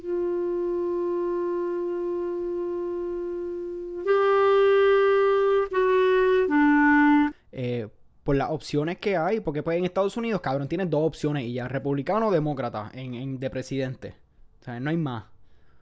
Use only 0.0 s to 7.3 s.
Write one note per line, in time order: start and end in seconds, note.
0.00 4.05 F4
4.05 5.67 G4
5.71 6.48 F#4
6.48 7.29 D4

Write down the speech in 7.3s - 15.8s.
eh, por las opciones que hay, porque pues en Estados Unidos, cabrón, tienes dos opciones y ya, republicano o demócrata en, en- de presidente. O sea, no hay más.